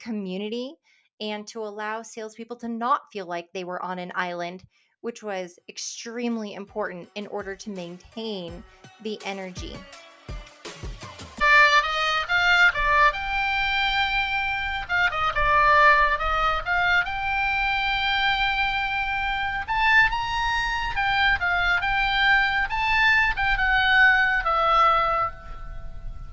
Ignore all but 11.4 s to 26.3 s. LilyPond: \new Staff \with { instrumentName = "oboe" } { \time 4/4 \tempo 4 = 138 d''4 dis''4 f''4 d''4 | g''1 | f''8 dis''8 d''2 dis''4 | f''4 g''2.~ |
g''2. a''4 | ais''2 g''4 f''4 | g''2 a''4. g''8 | fis''2 e''2 | }